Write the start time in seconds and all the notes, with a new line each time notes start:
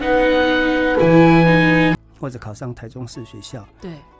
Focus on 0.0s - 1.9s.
0.00 B3 D#4 B4 F#5
0.99 E3 E4 G#5
1.46 D#4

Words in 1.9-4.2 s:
或者考上台中市学校，对，